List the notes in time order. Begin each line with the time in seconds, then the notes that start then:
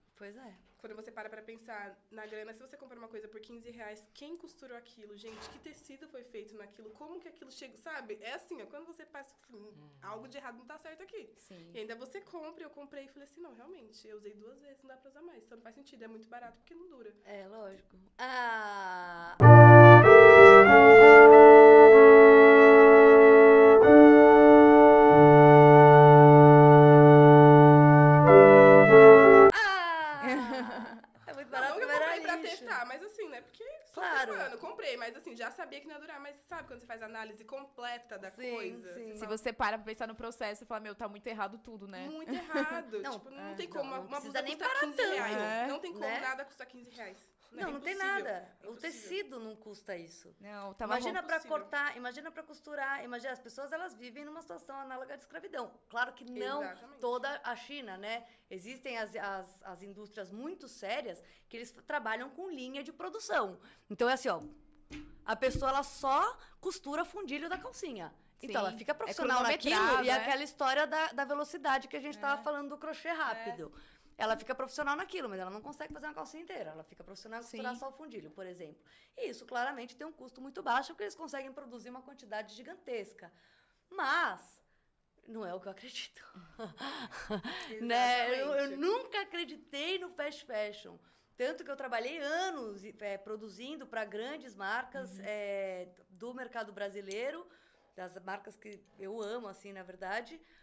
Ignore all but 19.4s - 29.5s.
19.40 A#2 D4 F4 D5
20.03 A3 G4 A#4 E5
20.36 G3
20.64 A3 C#4 A4 F5
21.00 D4
21.31 E5
21.91 C#4
23.81 D4 F#5
25.10 D3
28.23 G3 B4 E5
28.86 A3 C#4 A4
29.22 G4